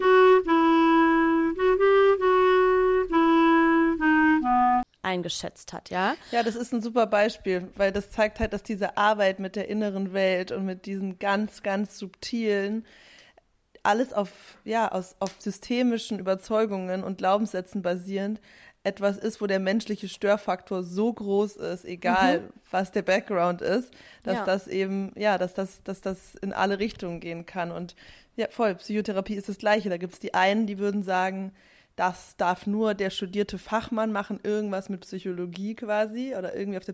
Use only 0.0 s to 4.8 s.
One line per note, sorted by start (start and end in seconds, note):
0.00 0.41 F#4
0.45 1.55 E4
1.55 1.77 F#4
1.77 2.17 G4
2.17 3.05 F#4
3.09 3.97 E4
3.97 4.40 D#4
4.40 4.83 B3